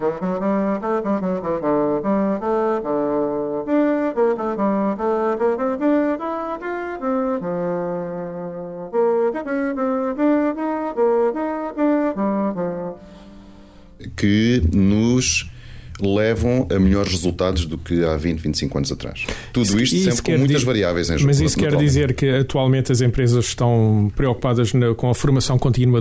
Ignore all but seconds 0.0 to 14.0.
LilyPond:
\new Staff \with { instrumentName = "bassoon" } { \time 4/4 \tempo 4 = 148 e8 fis8 g4 a8 g8 fis8 e8 | d4 g4 a4 d4~ | d4 d'4~ d'16 ais8 a8 g8.~ | g16 a4 ais8 c'8 d'4 e'8.~ |
e'16 f'4 c'4 f4.~ f16~ | f2 ais4 dis'16 cis'8. | c'4 d'4 dis'4 ais4 | dis'4 d'4 g4 f4 | }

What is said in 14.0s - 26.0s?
que nos levam a melhores resultados do que há 20, 25 anos atrás. Tudo isso, isto sempre com muitas variáveis em jogo. Mas isso quer dizer que atualmente as empresas estão preocupadas na, com a formação contínua